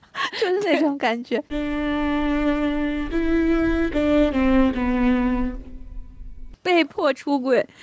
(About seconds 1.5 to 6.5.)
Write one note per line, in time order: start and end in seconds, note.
1.50 3.10 D4
3.11 3.91 E4
3.93 4.32 D4
4.32 4.72 C4
4.74 5.54 B3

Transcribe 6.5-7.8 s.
被迫出轨，